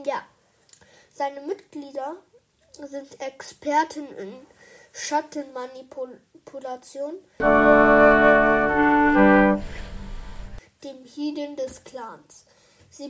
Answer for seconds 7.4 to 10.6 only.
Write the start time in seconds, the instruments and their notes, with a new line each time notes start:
7.40 bassoon D3, clarinet A3, oboe F#4, flute D5
8.68 clarinet D4, flute A4
9.13 bassoon G3, oboe G4, flute B4